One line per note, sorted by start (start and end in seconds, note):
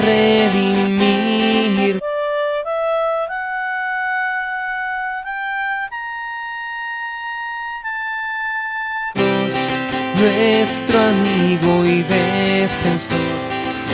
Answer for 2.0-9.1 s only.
2.00 2.64 D5
2.64 3.28 E5
3.28 5.23 F#5
5.23 5.88 G5
5.90 7.83 A#5
7.83 9.13 A5